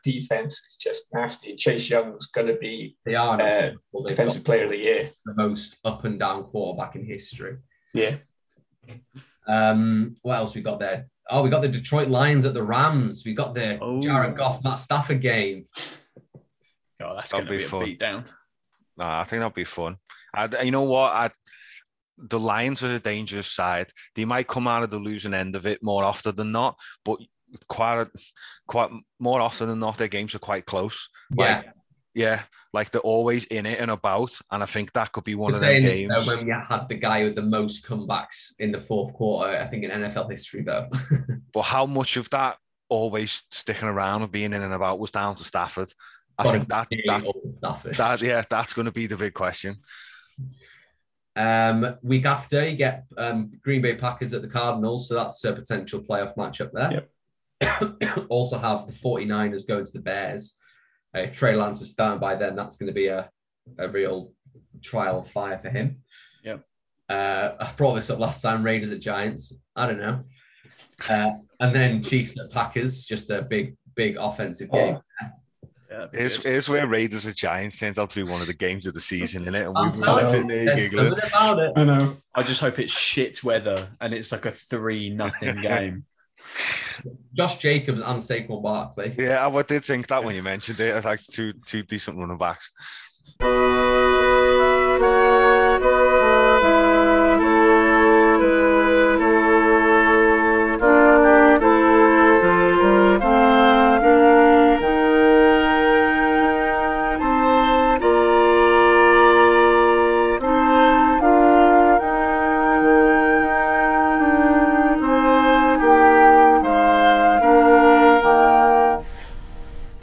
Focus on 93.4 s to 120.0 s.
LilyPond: <<
  \new Staff \with { instrumentName = "flute" } { \time 4/4 \tempo 4 = 75 dis''4. e''8 fis''4 dis''4 | e''4 cis''4~ cis''16 b'4 cis''8.~ | cis''4~ cis''16 d''4 c''4.~ c''16~ | c''16 f''2 g''4.~ g''16~ |
g''4~ g''16 a''4 ais''4.~ ais''16~ | ais''4~ ais''16 a''4 f''4 g''8.~ | g''2. gis''4 | g''4 f''2 g''4 | }
  \new Staff \with { instrumentName = "oboe" } { \time 4/4 b'2 cis''4 b'4~ | b'4 a'4~ a'16 b'4 a'8.~ | a'4~ a'16 f'8 g'8 a'4. ais'16~ | ais'16 c''4 ais'2~ ais'8.~ |
ais'4~ ais'16 c''4 d''4.~ d''16~ | d''4~ d''16 c''4 ais'4.~ ais'16~ | ais'2. c''4 | g'4 c''4 ais'2 | }
  \new Staff \with { instrumentName = "clarinet" } { \time 4/4 fis'1 | e'1~ | e'4~ e'16 d'4 e'4 f'8.~ | f'16 c'4 d'4 dis'4.~ dis'16~ |
dis'2~ dis'16 f'4.~ f'16~ | f'4~ f'16 dis'4 f'4 dis'8.~ | dis'1~ | dis'2 d'4 ais4 | }
  \new Staff \with { instrumentName = "bassoon" } { \time 4/4 b,4 b4 ais4 b8 a8 | gis4 a4~ a16 gis4 a8.~ | a4~ a16 ais4 a4 f8 g16~ | g16 a4 ais4 dis4.~ dis16~ |
dis16 dis'4 c'4 ais4.~ ais16~ | ais4~ ais16 c'4 d'4 dis'8.~ | dis'16 dis8. dis'4 d'4 c'4 | ais4 gis4 ais4 dis4 | }
>>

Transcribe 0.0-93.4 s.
defense is just nasty. Chase Young's going to be They are not Uh, football. Defensive Player of the Year. the most up and down quarterback in history. Yeah, Um, what else we got there? Oh, we got the Detroit Lions at the Rams. We got the Oh. Jared Goff, Matt Stafford game. Oh, that's going to be be, fun. a beatdown. Nah, I think that'll be fun. I, you know what? I, the Lions are a dangerous side. They might come out of the losing end of it more often than not, but quite quite more often than not, their games are quite close. Like, Yeah, yeah, like they're always in it and about, and I think that could be one We're of them saying games. when we had the guy with the most comebacks in the fourth quarter, I think in NFL history, though. But how much of that always sticking around and being in and about was down to Stafford? I think that that, that yeah, that's going to be the big question. Um, week after, you get um, Green Bay Packers at the Cardinals, so that's a potential playoff matchup there. also have the 49ers going to the Bears. Uh, if Trey Lance is starting by then, that's going to be a, a real trial of fire for him. Yep. Uh, I brought this up last time Raiders at Giants. I don't know. Uh, and then Chiefs at Packers, just a big, big offensive game. Yeah, that'd Here's, good. here's where Raiders and Giants turns out to be one of the games of the season, isn't it? And I'm we've all fine. sitting there giggling. about it. I know. I just hope it's shit weather and it's like a three nothing game. Josh Jacobs and Saquon Barkley. Yeah, I did think that when you mentioned it. It's like two two decent running backs.